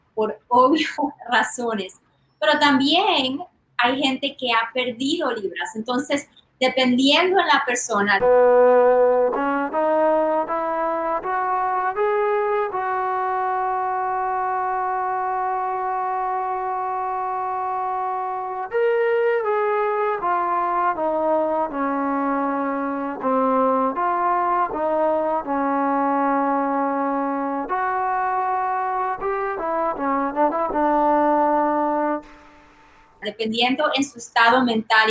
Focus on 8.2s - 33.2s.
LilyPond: \new Staff \with { instrumentName = "trombone" } { \time 4/4 \tempo 4 = 80 b4. cis'8 dis'4 e'4 | fis'4 gis'4 fis'2~ | fis'1~ | fis'2 ais'4 gis'4 |
f'4 dis'4 cis'2 | c'4 f'4 dis'4 cis'4~ | cis'2 fis'2 | g'8 e'8 cis'8 d'16 e'16 d'2 | }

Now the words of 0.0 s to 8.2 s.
por obvias razones, pero también hay gente que ha perdido libras. Entonces, dependiendo de la persona,